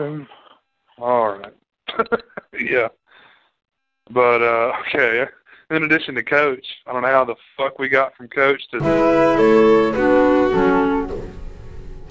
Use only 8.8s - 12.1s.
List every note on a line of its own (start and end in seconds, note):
8.80 9.38 G#3
8.80 9.93 E4
8.80 9.36 B4
8.80 9.38 E5
9.36 9.94 A3
9.36 9.93 A4
9.36 9.92 C#5
9.92 10.53 B3
9.92 10.50 D4
9.92 11.08 F#4
9.92 10.49 B4
10.50 11.10 F#3
10.50 11.07 C#4
10.50 11.08 A4